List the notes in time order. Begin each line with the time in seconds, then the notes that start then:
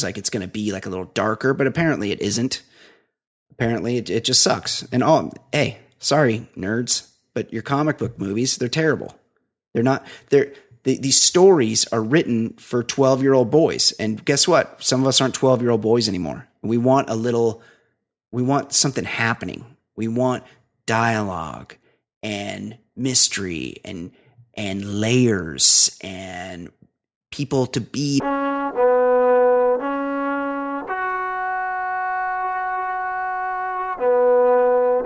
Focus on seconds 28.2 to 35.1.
28.20 C#4
28.76 B3
29.79 C#4
30.87 F#4
33.98 B3